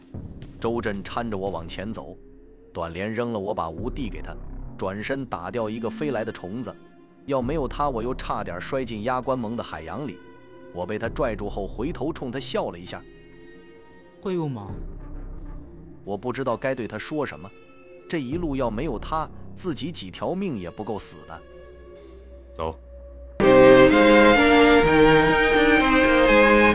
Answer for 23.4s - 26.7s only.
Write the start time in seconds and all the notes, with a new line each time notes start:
23.40 C3 D#4 G4 C5
23.90 G#3 C5 F5
24.35 A#3 D4 A#4
24.84 D#3 D#4 G5
25.29 D#4
25.56 D4
25.79 C4 C5
26.05 A#3
26.27 G#3 G#5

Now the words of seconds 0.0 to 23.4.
周震搀着我往前走，短莲扔了我把无递给他，转身打掉一个飞来的虫子。要没有他，我又差点摔进压关盟的海洋里。我被他拽住后，回头冲他笑了一下。会用吗？我不知道该对他说什么。这一路要没有他，自己几条命也不够死的。走。